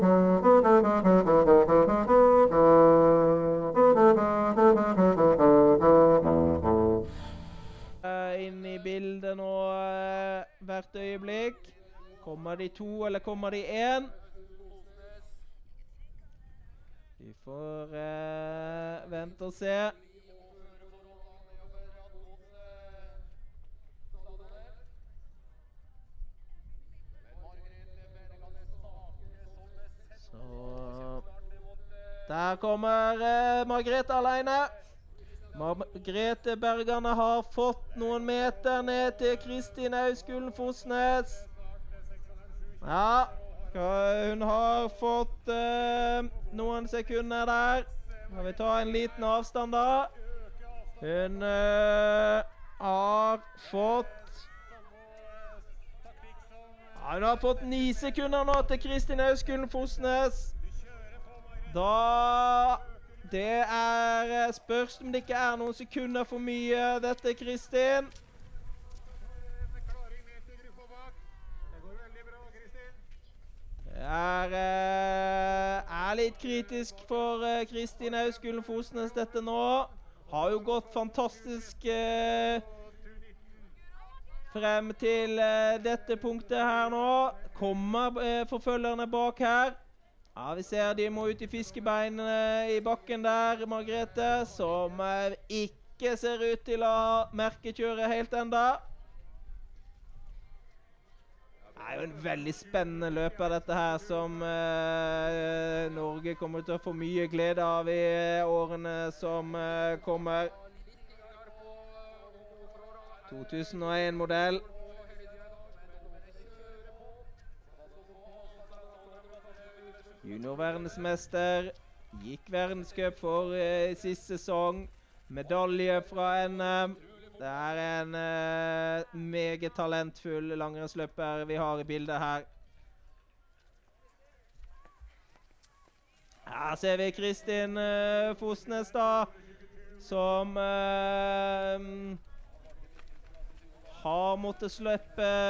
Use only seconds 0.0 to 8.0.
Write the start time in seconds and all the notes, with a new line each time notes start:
0.00 F#3
0.41 B3
0.62 A3
0.82 G#3
1.03 F#3
1.24 E3
1.44 D#3
1.67 E3
1.86 G#3
2.06 B3
2.50 E3
3.73 B3
3.94 A3
4.15 G#3
4.55 A3
4.74 G#3
4.96 F#3
5.15 E3
5.37 D3
5.79 E3
6.21 E2
6.61 A2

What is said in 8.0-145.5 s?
inn i bildet nå eh, hvert øyeblikk. Kommer de to, eller kommer de én? Vi får eh, vente og se. Så Der kommer eh, Margrethe alene. Margrethe Bergane har fått noen meter ned til Kristin Auskulen Fosnes. Ja, hun har fått eh, noen sekunder der. Skal vi ta en liten avstand, da? Hun eh, har fått ja, Hun har fått ni sekunder nå til Kristin Auskulen Fosnes. Da Det er eh, Spørs om det ikke er noen sekunder for mye, dette, Kristin. Det er, eh, er litt kritisk for eh, Kristin Auskulen Fosnes, dette nå. Har jo gått fantastisk eh, frem til eh, dette punktet her nå. Kommer eh, forfølgerne bak her. Ja, Vi ser de må ut i fiskebeinene i bakken der, Margrethe. Som ikke ser ut til å ha merkekjøret helt enda. Det er jo en veldig spennende løper, dette her, som eh, Norge kommer til å få mye glede av i årene som eh, kommer. 2001-modell. Juniorverdensmester. Gikk verdenscup for eh, sist sesong. Medalje fra NM. Det er en eh, meget talentfull langrennsløper vi har i bildet her. Her ser vi Kristin eh, Fosnes, da, som eh, har måttet slippe